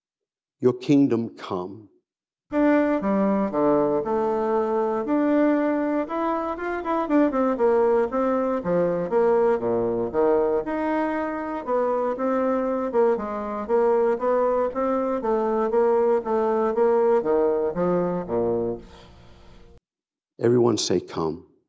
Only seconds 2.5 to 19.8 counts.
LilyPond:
\new Staff \with { instrumentName = "bassoon" } { \time 4/4 \tempo 4 = 118 d'4 g4 d4 a4~ | a4 d'2 e'4 | f'8 e'8 d'8 c'8 ais4 c'4 | f4 ais4 ais,4 dis4 |
dis'2 b4 c'4~ | c'8 ais8 gis4 ais4 b4 | c'4 a4 ais4 a4 | ais4 dis4 f4 ais,4 | }